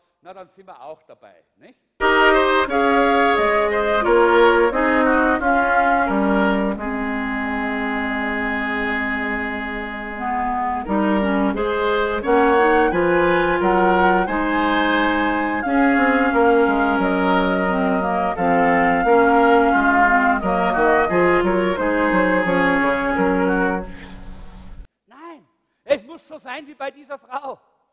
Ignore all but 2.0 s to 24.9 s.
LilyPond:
<<
  \new Staff \with { instrumentName = "flute" } { \time 4/4 \tempo 4 = 88 dis''4 f''4 dis''4 cis''4 | dis''4 f''4 dis''2~ | dis''1~ | dis''2. fis''4 |
gis''4 fis''4 gis''2 | f''2 dis''2 | f''2. dis''4~ | dis''8 cis''8 c''4 cis''4 ais'4 | }
  \new Staff \with { instrumentName = "oboe" } { \time 4/4 ais'8 c''8 cis''4. c''8 ais'4 | gis'8 fis'8 f'4 ais'4 gis'4~ | gis'1~ | gis'4 ais'4 c''4 cis''4 |
b'4 ais'4 c''2 | gis'4 ais'2. | a'4 ais'4 f'4 ais'8 fis'8 | gis'8 ais'8 gis'2~ gis'8 fis'8 | }
  \new Staff \with { instrumentName = "clarinet" } { \time 4/4 g'4 gis'2 f'4 | dis'4 cis'2 c'4~ | c'1 | b4 dis'8 cis'8 gis'4 cis'8 dis'8 |
f'2 dis'2 | cis'2. c'8 ais8 | c'4 cis'4. c'8 ais4 | f'4 dis'4 cis'2 | }
  \new Staff \with { instrumentName = "bassoon" } { \time 4/4 dis'4 cis'4 gis4 ais4 | c'4 cis'4 g4 gis4~ | gis1~ | gis4 g4 gis4 ais4 |
f4 fis4 gis2 | cis'8 c'8 ais8 gis8 fis2 | f4 ais4 gis4 fis8 dis8 | f8 fis8 gis8 fis8 f8 cis8 fis4 | }
>>